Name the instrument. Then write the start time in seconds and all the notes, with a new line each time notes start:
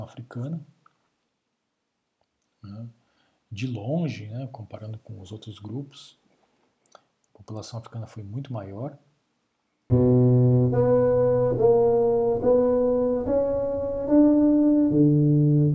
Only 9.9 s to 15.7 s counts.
tuba
9.90 B2
10.71 B3
11.57 A#3
12.42 B3
13.26 C#4
14.07 D4
14.90 D3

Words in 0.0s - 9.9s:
africana. Né? De longe, né, comparando com os outros grupos, a população africana foi muito maior.